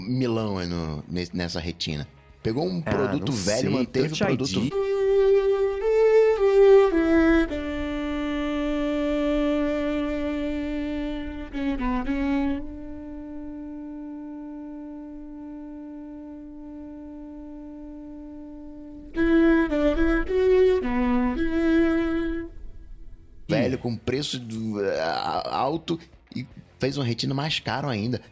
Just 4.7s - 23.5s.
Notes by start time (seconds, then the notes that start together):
4.71 G4
5.81 A4
6.36 G4
6.91 E4
7.49 D4
11.52 C#4
11.78 B3
12.05 C#4
12.59 D4
19.16 E4
19.70 D4
19.96 E4
20.27 F#4
20.82 B3
21.36 E4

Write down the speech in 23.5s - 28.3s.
velho com preço do- a- alto e fez uma retina mais caro ainda.